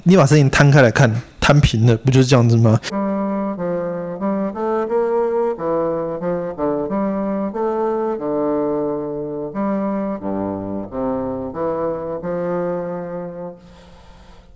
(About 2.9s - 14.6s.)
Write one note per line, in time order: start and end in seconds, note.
2.90 3.56 G3
3.56 4.19 F3
4.19 4.52 G3
4.53 4.87 A3
4.88 5.55 A#3
5.57 6.19 E3
6.19 6.53 F3
6.56 6.88 D3
6.88 7.52 G3
7.52 8.18 A3
8.18 9.52 D3
9.53 10.20 G3
10.20 10.86 G2
10.90 11.53 C3
11.53 12.19 E3
12.22 13.55 F3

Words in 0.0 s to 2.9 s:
你把事情摊开来看。摊平了，不就是这样子吗？